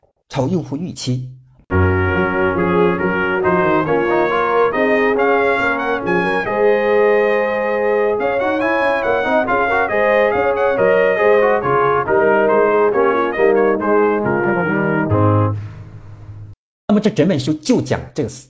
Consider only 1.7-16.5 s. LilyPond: <<
  \new Staff \with { instrumentName = "trumpet" } { \time 4/4 \tempo 4 = 139 ais'2 gis'4 ais'4 | c''4 cis''2 dis''4 | f''4. fis''8 gis''4 dis''4~ | dis''2. f''8 fis''8 |
gis''4 fis''4 f''4 dis''4 | f''8 fis''8 dis''2 cis''4 | ais'4 c''4 cis''4 dis''8 cis''8 | c''4 ais'2 gis'4 | }
  \new Staff \with { instrumentName = "horn" } { \time 4/4 fis'2 gis'4 fis'4~ | fis'4 f'4 ais'4 gis'4~ | gis'4 ais'4 gis'8 ais'8 c''4~ | c''2. cis''4~ |
cis''4. dis''8 gis'8 ais'8 c''4 | cis''2 c''4 gis'4 | ais'4. gis'8 g'8 f'8 dis'4~ | dis'4 f'4 dis'2 | }
  \new Staff \with { instrumentName = "trombone" } { \time 4/4 cis'1 | dis'4 cis'8 dis'8 f'4 dis'4 | cis'2. gis'4~ | gis'2.~ gis'8 fis'8 |
e'4. dis'8 f'8 fis'8 gis'4~ | gis'4 ais'4 gis'8 fis'8 f'4 | dis'2 cis'4 ais4 | gis4. g16 f16 g4 c'4 | }
  \new Staff \with { instrumentName = "tuba" } { \time 4/4 fis,4 fis4 f4 fis4 | f8 dis8 ais2 c'4 | cis'4 ais4 f8 fis8 gis4~ | gis2. cis'8 dis'8 |
e'8 cis'8 ais8 c'8 cis'4 gis4 | cis'4 fis4 gis4 cis4 | g4 gis4 ais4 g4 | gis4 cis4 dis4 gis,4 | }
>>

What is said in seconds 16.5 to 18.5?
那么这整本书就讲这个